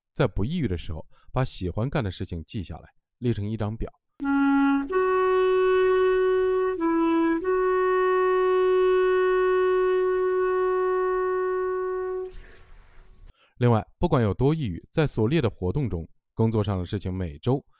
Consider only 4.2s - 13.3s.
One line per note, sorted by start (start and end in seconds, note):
4.20 4.83 C#4
4.89 6.76 F#4
6.76 7.40 E4
7.40 12.30 F#4